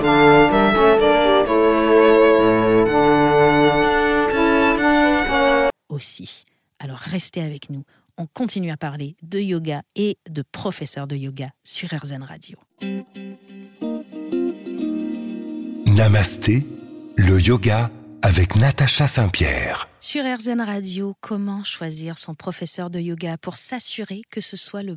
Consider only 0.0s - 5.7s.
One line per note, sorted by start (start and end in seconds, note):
0.00 0.48 D3
0.00 0.72 D4
0.00 0.48 A4
0.00 0.50 F5
0.49 0.74 G3
0.49 0.70 A#4
0.49 0.99 E5
0.70 0.96 C#4
0.70 1.18 A4
0.77 0.97 A3
0.97 1.45 A#3
0.97 1.44 D4
0.97 1.46 D5
1.23 1.47 G4
1.44 2.38 A3
1.44 2.87 E4
1.44 5.02 A4
1.44 2.85 C#5
2.38 2.86 A2
2.85 3.82 D3
2.85 4.31 D4
2.85 4.27 F#5
3.82 4.30 D4
4.29 4.76 C#4
4.29 4.79 E4
4.29 4.76 A5
4.76 5.23 D4
4.76 5.24 D4
4.76 5.70 F#5
5.02 5.25 B4
5.24 5.70 A#3
5.24 5.70 C#4
5.24 5.70 C#5